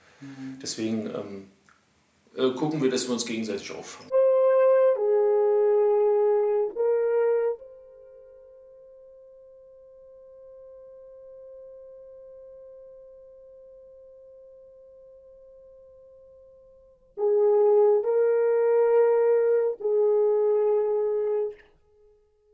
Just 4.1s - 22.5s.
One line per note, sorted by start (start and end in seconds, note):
4.10 4.96 C5
4.96 6.70 G#4
6.75 7.58 A#4
7.58 17.15 C5
17.17 18.03 G#4
18.03 19.77 A#4
19.80 21.53 G#4